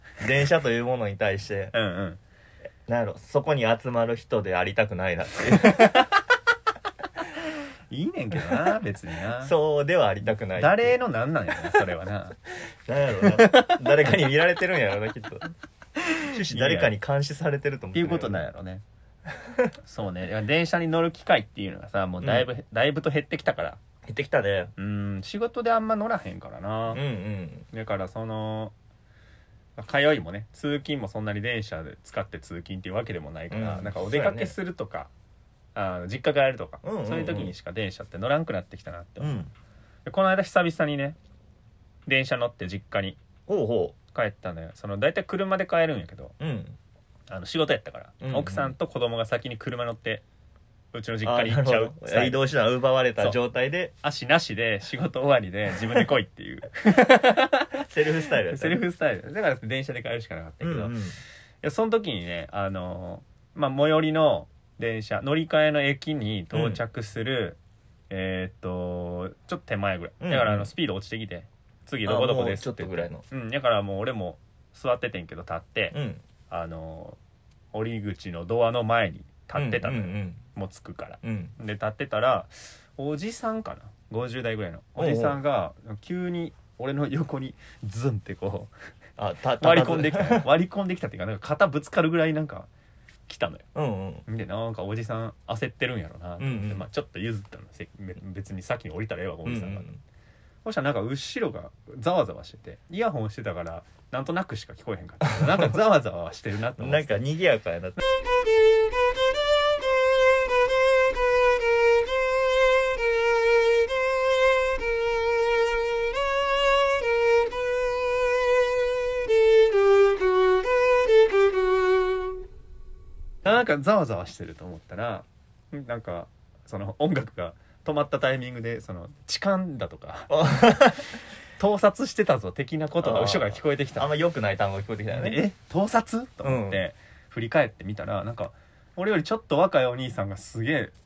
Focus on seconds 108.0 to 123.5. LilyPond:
\new Staff \with { instrumentName = "violin" } { \time 4/4 \tempo 4 = 133 c''8 b'8 a'4 b'8 c''8 d''4 | c''4. b'8 c''4 b'4 | ais'4 c''2 ais'4~ | ais'4 c''2 ais'4~ |
ais'2 cis''2 | ais'4 b'2.~ | b'4 a'4 g'4 fis'4 | b'4 a'8 g'8 fis'2 | }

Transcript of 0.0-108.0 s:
電車というものに対して。うんうん。なんやろそこに集まる人でありたくないなっていういいねんけどな別にな。そうではありたくない誰のなんなんやねそれはな。なんやろな。誰かに見られてるんやろなきっと。終始誰かに監視されてると思っていうことなんやろね。そうね。電車に乗る機会っていうのがさもうだいぶ、だいぶと減ってきたから。減ってきたね。うん仕事であんま乗らへんからな、うんうん。だからその通いもね通勤もそんなに電車で使って通勤っていうわけでもないから、うん。なんかお出かけするとか、あ実家帰るとか、うんうんうん。そういう時にしか電車って乗らんくなってきたなって思う、うん。でこの間久々にね電車乗って実家にほうほ帰ったのよ。その大体車で帰るんやけどううん。あの仕事やったから、うんうん。奥さんと子供が先に車乗ってうちの実家にあ行っちゃうなるほどスタイル。移動手段奪われた状態で。足なしで仕事終わりで自分で来いっていう。セルフスタイルやった。セルフスタイル。だから電車で帰るしかなかったけど、いうんうん。やその時にねあのーまあ最寄りの電車乗り換えの駅に到着する、えーっとちょっと手前ぐらい、うん。うんだからあのスピード落ちてきて次どこどこですあもうちょっとぐらいの。うん。だからもう俺も座っててんけど立って、うん。あのー降り口のドアの前に立ってたのよ、うんうんもう着くから。うん。で立ってたら おじさんかな？50代ぐらいの。おじさんが急に俺の横にズンってこあたう割り込んできた。割り込んできたっていうかなんか肩ぶつかるぐらいなんか来たのよ。うんうん。でなんかおじさん焦ってるんやろな。と思って、うんうん。まあ、ちょっと譲ったの別に先に降りたらええわおうんじさん。が、そしたらなんか後ろがざわざわしててイヤホンしてたからなんとなくしか聞こえへんかったなんかざわざわしてるなとうん思って。なんか賑やかやなって。